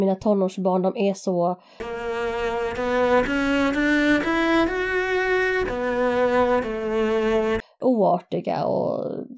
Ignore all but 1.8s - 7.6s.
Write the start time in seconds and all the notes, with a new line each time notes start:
1.80 A#3
2.75 B3
3.26 C#4
3.74 D4
4.24 E4
4.67 F#4
5.68 B3
6.63 A3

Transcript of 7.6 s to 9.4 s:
oartiga och